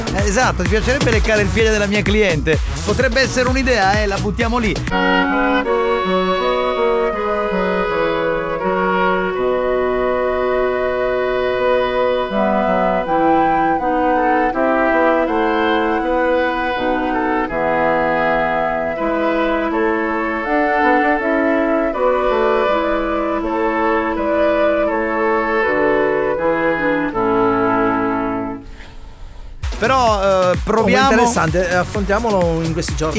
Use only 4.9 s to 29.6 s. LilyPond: <<
  \new Staff \with { instrumentName = "flute" } { \time 4/4 \tempo 4 = 81 fis''4 cis''4 dis''2 | cis''2 dis''2~ | dis''2 e''4 g''4 | fis''4 e''4 fis''2~ |
fis''4 e''2. | cis''4 fis''4 e''4 d''4~ | d''4 cis''4 d''4 cis''4 | b'2 a'2 | }
  \new Staff \with { instrumentName = "oboe" } { \time 4/4 ais'8 b'8 cis''2 b'4~ | b'4 ais'4 b'2~ | b'1~ | b'8 a'8 g'4 c''4 b'4~ |
b'8 a'8 gis'2 b'4 | a'2. b'4~ | b'4 a'4 b'4 a'4~ | a'4 gis'4 e'2 | }
  \new Staff \with { instrumentName = "clarinet" } { \time 4/4 cis'4 fis'2 gis'4~ | gis'4 fis'2.~ | fis'2 b4 e'4 | dis'4 e'2. |
dis'4 b2 e'4~ | e'4 d'4 e'4 fis'4 | e'1 | fis'4 e'8 d'8 cis'2 | }
  \new Staff \with { instrumentName = "bassoon" } { \time 4/4 fis8 gis8 ais8 fis8 b8 ais8 gis8 fis8 | e4 fis4 b,2~ | b,4 b4 g8 fis8 e4 | b4 c'8 b8 a4 b4 |
b,4 e2 gis4 | a4 d'8 b16 d'16 cis'4 b8 a8 | gis4 a4 gis4 a4 | d4 e4 a,2 | }
>>